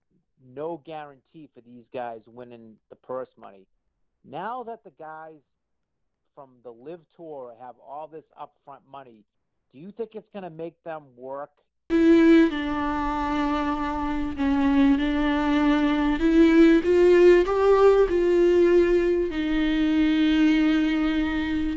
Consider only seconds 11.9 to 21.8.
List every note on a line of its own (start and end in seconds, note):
11.90 12.50 E4
12.50 14.35 D4
14.36 14.98 C#4
14.98 16.19 D4
16.19 16.81 E4
16.83 17.45 F4
17.45 18.07 G4
18.08 19.30 F4
19.30 21.76 D#4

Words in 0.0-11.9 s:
no guarantee for these guys winning the purse money. Now that the guys from the LIV Tour have all this upfront money, do you think it's going to make them work